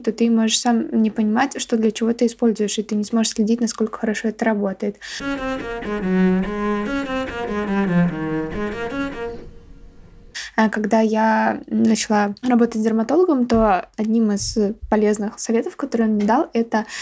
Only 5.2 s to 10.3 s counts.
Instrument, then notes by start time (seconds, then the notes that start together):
cello
5.20 C#4
5.38 C4
5.61 A#3
5.85 G#3
6.02 F#3
6.45 G#3
6.86 C#4
7.06 C4
7.29 A#3
7.48 G#3
7.67 G3
7.88 F3
8.09 D#3
8.54 G#3
8.72 A#3
8.91 C#4
9.13 A#3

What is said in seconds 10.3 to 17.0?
А когда я начала работать с дерматологом, то одним из полезных советов, которые он мне дал, это